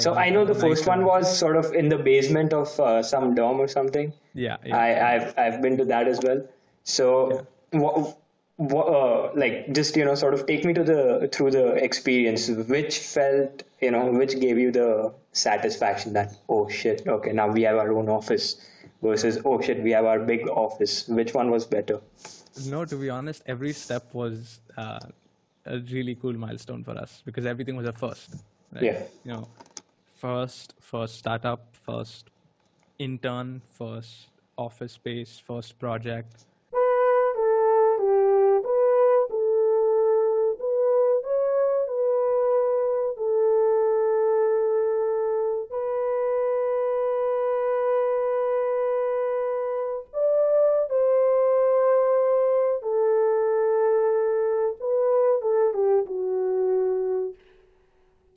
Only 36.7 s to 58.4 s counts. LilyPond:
\new Staff \with { instrumentName = "horn" } { \time 4/4 \tempo 4 = 93 b'4 a'4 g'4 b'4 | a'2 b'4 cis''4 | b'2 a'2~ | a'2 b'2~ |
b'1~ | b'8. d''4~ d''16 c''2~ | c''4 a'2. | b'4 a'8 g'8 fis'2 | }